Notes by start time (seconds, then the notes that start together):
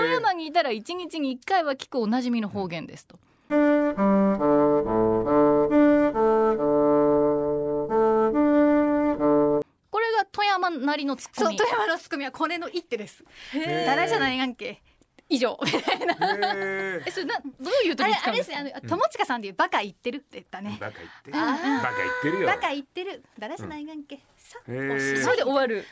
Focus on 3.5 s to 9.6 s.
3.50 D4
3.96 G3
4.38 D3
4.85 A2
5.24 D3
5.69 D4
6.13 A3
6.56 D3
7.88 A3
8.31 D4
9.17 D3